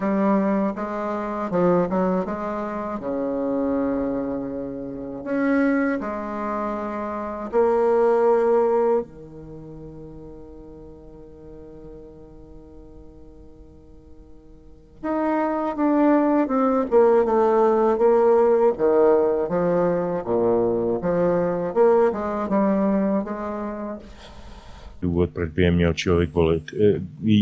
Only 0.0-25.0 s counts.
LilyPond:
\new Staff \with { instrumentName = "bassoon" } { \time 4/4 \tempo 4 = 80 g4 gis4 f8 fis8 gis4 | cis2. cis'4 | gis2 ais2 | dis1~ |
dis1 | dis'4 d'4 c'8 ais8 a4 | ais4 dis4 f4 ais,4 | f4 ais8 gis8 g4 gis4 | }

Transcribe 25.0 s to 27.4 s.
důvod, proč by je měl člověk volit, eh,